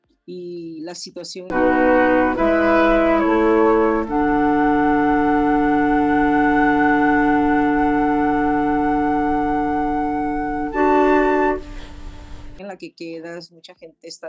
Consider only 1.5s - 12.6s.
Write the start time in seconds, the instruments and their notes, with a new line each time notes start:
1.50 bassoon B2, clarinet D#4, oboe F#4, flute B4
2.35 bassoon G#3, clarinet E4, oboe B4, flute E5
3.19 oboe A4, flute C#5
3.25 bassoon A3
4.06 bassoon D3, clarinet D4, flute F#5
10.71 bassoon D4, clarinet F#4, flute A5